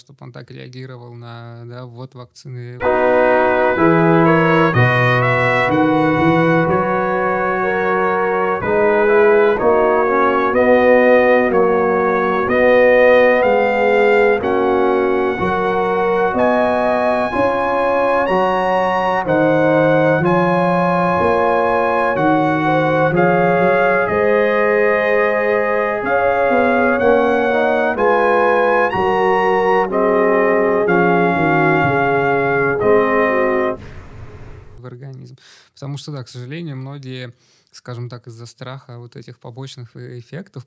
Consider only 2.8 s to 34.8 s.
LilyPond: <<
  \new Staff \with { instrumentName = "trumpet" } { \time 4/4 \tempo 4 = 62 b'4. cis''8 dis''8 e''8 fis''4 | cis''2 b'4 cis''4 | dis''4 cis''4 dis''4 f''4 | fis''2 gis''2 |
ais''4 fis''4 gis''2 | fis''4 f''4 dis''2 | f''4 fis''4 gis''4 ais''4 | dis''4 f''2 dis''4 | }
  \new Staff \with { instrumentName = "horn" } { \time 4/4 fis'4 gis'8 ais'8 b'2~ | b'4 ais'4 gis'4 fis'4~ | fis'2. gis'4 | fis'4 ais'4 dis''4 cis''4~ |
cis''4 c''4 cis''2~ | cis''8 c''8 cis''4 c''2 | cis''2 b'4 ais'4 | gis'4. fis'8 gis'4. fis'8 | }
  \new Staff \with { instrumentName = "trombone" } { \time 4/4 dis'4 e'4 fis'2~ | fis'2 dis'8 e'8 dis'8 cis'8 | b4 fis4 b2 | cis'4 fis'2 f'4 |
fis'4 dis'4 f'2 | fis'4 gis'2.~ | gis'4 cis'8 dis'8 f'4 fis'4 | c'4 cis'2 c'4 | }
  \new Staff \with { instrumentName = "tuba" } { \time 4/4 b4 e4 b,4 dis8 e8 | fis2 gis4 ais4 | b4 ais4 b4 gis4 | ais4 fis4 b4 cis'4 |
fis4 dis4 f4 ais4 | dis4 f8 fis8 gis2 | cis'8 b8 ais4 gis4 fis4~ | fis4 f8 dis8 cis4 gis4 | }
>>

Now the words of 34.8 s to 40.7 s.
в организм. Потому что, да, к сожалению, многие скажем так, из-за страха вот этих побочных эффектов